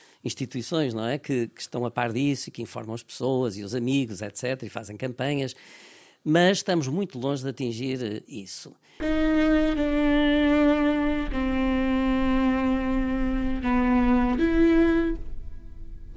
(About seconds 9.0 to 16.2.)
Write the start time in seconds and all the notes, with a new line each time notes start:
9.00 D#4
9.76 D4
11.31 C4
13.62 B3
14.38 E4